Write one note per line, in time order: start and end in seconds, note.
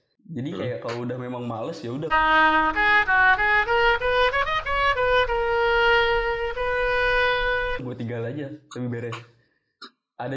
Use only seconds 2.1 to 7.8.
2.10 2.73 D#4
2.74 3.06 G#4
3.06 3.37 F#4
3.37 3.66 G#4
3.66 3.98 A#4
4.00 4.31 B4
4.32 4.45 C#5
4.45 4.61 D#5
4.65 4.95 C#5
4.95 5.27 B4
5.27 6.54 A#4
6.56 7.79 B4